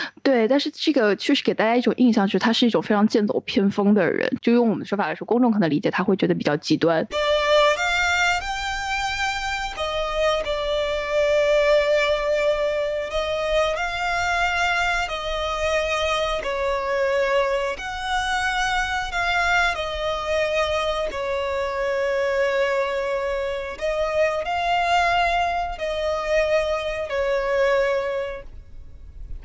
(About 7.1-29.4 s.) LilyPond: \new Staff \with { instrumentName = "violin" } { \time 4/4 \tempo 4 = 90 d''4 f''4 g''2 | dis''4 d''2.~ | d''4 dis''4 f''2 | dis''2 cis''2 |
fis''2 f''4 dis''4~ | dis''4 cis''2.~ | cis''4 dis''4 f''2 | dis''2 cis''2 | }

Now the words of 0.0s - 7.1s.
对。但是这个确实给大家一种印象，就是他是一种非常剑走偏锋的人。就用我们的说法来说，公众可能理解他会觉得比较极端。